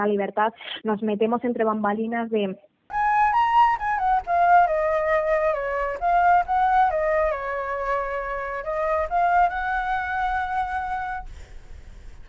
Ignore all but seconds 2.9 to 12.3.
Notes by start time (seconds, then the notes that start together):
2.90 G#5
3.32 A#5
3.79 G#5
3.98 F#5
4.26 F5
4.66 D#5
5.53 C#5
6.00 F5
6.46 F#5
6.90 D#5
7.31 C#5
8.63 D#5
9.09 F5
9.49 F#5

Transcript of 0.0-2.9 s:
la libertad, nos metemos entre bambalinas de